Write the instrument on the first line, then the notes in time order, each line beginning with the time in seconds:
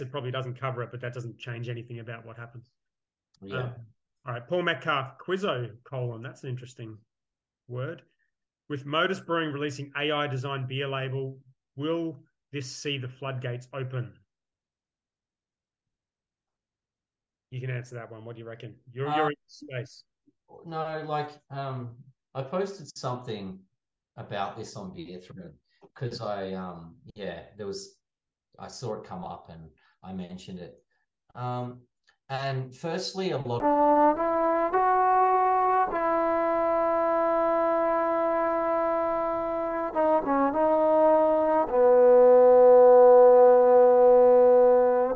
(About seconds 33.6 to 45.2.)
trombone
33.60 D4
34.15 E4
34.72 F#4
35.90 E4
39.93 D#4
40.25 C#4
40.52 D#4
41.69 B3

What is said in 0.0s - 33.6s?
It probably doesn't cover it, but that doesn't change anything about what happens. Yeah. Um, all right, Paul Metcalf, Quizzo colon. That's an interesting word. With Modus Brewing releasing AI designed beer label, will this see the floodgates open? You can answer that one. What do you reckon? You're uh, you're in space. No, like um, I posted something about this on Beer Thread because I um yeah there was I saw it come up and I mentioned it. Um, and firstly, a lot